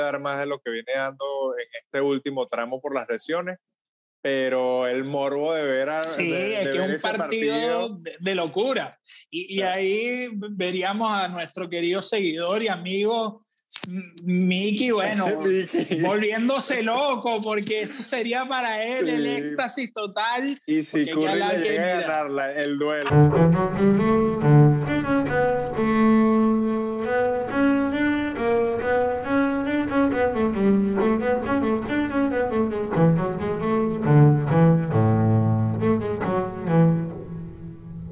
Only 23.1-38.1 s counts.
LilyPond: \new Staff \with { instrumentName = "double bass" } { \time 4/4 \tempo 4 = 137 d8 e8 fis8 g8 a4 d4 | d'8 cis'8 b4 a2~ | a4 b4 cis'4 d'4 | ais4 b4 cis'4 d'8 cis'8 |
b8 a8 g4 a8 b8 cis'8 a8 | d'8 cis'8 b8 a8 gis8 e8 fis8 gis8 | a4 d4 e4 a,4~ | a,4 a8 gis8 fis4 e4 | }